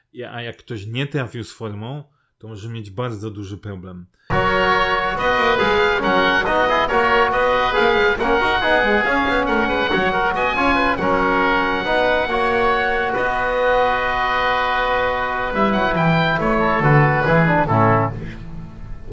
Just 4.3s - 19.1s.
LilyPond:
<<
  \new Staff \with { instrumentName = "oboe" } { \time 4/4 \tempo 4 = 139 cis''2 dis''4 f''4 | fis''4 dis''4 cis''4 dis''4 | f''4 fis''2 f''4 | fis''2 gis''4. fis''8~ |
fis''1~ | fis''8 dis''2.~ dis''8~ | dis''2 e''8 fis''8 g''4 | cis''4 b'2 a'4 | }
  \new Staff \with { instrumentName = "oboe" } { \time 4/4 ais'2 b'2 | ais'4 fis'8 gis'8 ais'4 b'4~ | b'4 ais'4 gis'2 | ais'8 b'8 cis''8 ais'8 dis''8 cis''8 b'8 ais'8~ |
ais'4. b'4 cis''4.~ | cis''8 b'2.~ b'8~ | b'1~ | b'8 a'4. gis'4 e'4 | }
  \new Staff \with { instrumentName = "trombone" } { \time 4/4 fis'2. gis'4 | cis'4 dis'8 e'8 fis'2 | gis'4 cis'8 fis'8 dis'8 gis8 cis'4~ | cis'4 fis'4. f'4 cis'8~ |
cis'4. dis'4 fis'4.~ | fis'1~ | fis'2 e'2~ | e'4 fis'4 e'8 d'8 cis'4 | }
  \new Staff \with { instrumentName = "double bass" } { \time 4/4 fis2 b8 ais8 gis4 | fis4 b4 ais4 b4 | ais8 gis8 ais8 dis'8 b4 cis'8 b8 | a8 gis8 fis4 b8 cis'4 fis8~ |
fis4. b4 ais4.~ | ais8 b2.~ b8~ | b2 g8 fis8 e4 | a4 d4 e4 a,4 | }
>>